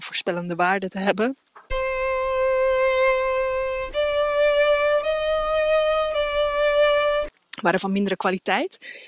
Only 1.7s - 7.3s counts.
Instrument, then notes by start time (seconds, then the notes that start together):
violin
1.70 C5
3.93 D5
5.03 D#5
6.13 D5